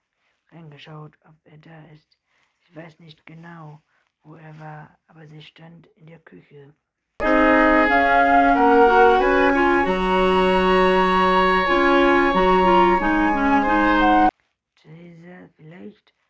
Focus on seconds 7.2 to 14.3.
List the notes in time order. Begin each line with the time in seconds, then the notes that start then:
7.20 C4 D#4 G#4 D#5
7.87 C#4 F5
8.54 A#3 A#4 F#5
8.86 F#4
9.19 C#4 B4 G#5
9.53 F4 C#5
9.83 F#3 F#4 A#5
11.66 C#4 F4 G#5
12.33 F#3 F#4 A#5
12.64 F4
12.99 G#3 D#4 G#5
13.32 C#4
13.62 D#4 C5
13.99 F#5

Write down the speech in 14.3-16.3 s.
Theresa, vielleicht